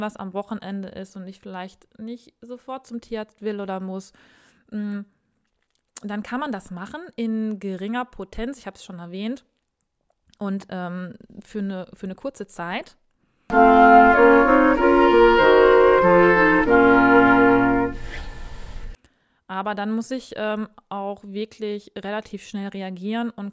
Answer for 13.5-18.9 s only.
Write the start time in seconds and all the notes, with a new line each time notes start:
13.50 A3 C4 F4 F5
14.14 A#3 C#4 C#5
14.44 C4 D#4
14.75 C#4 F4 A#4
15.10 A#3
15.37 D#3 F#4 C5
16.01 F3 F4 A4
16.34 D#4
16.64 A#2 C#4 F4 A#4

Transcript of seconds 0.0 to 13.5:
was am Wochenende ist und ich vielleicht nicht sofort zum Tierarzt will oder muss. Mh, mm, dann kann man das machen in geringer Potenz, ich habe es schon erwähnt, und ähm, für, eine, für eine kurze Zeit.